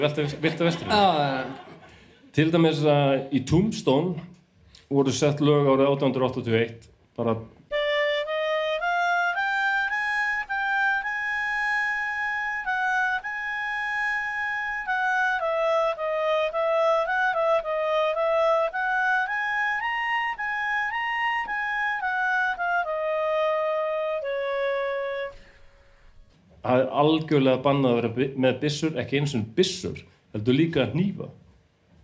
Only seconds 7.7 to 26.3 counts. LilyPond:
\new Staff \with { instrumentName = "clarinet" } { \time 4/4 \tempo 4 = 109 d''4 dis''4 f''4 g''4 | gis''4 g''4 gis''2~ | gis''4 fis''4 gis''2~ | gis''4 fis''4 e''4 dis''4 |
e''4 fis''8 e''8 dis''4 e''4 | fis''4 gis''4 ais''4 gis''4 | ais''4 gis''4 fis''4 f''8 dis''8~ | dis''2 cis''2 | }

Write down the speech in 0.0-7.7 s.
í vilda vesturinu. ah, Til dæmis að í Tombstone voru sett lög árið 1881 bara